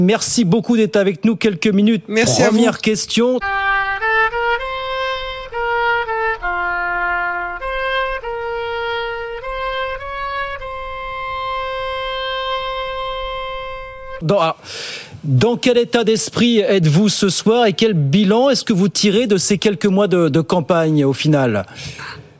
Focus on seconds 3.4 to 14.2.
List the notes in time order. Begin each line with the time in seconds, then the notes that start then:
3.41 G4
4.00 A4
4.31 A#4
4.58 C5
5.52 A#4
6.06 A4
6.41 F4
7.60 C5
8.22 A#4
9.42 C5
9.98 C#5
10.60 C5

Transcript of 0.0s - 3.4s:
Merci beaucoup d'être avec nous quelques minutes. Merci Première question.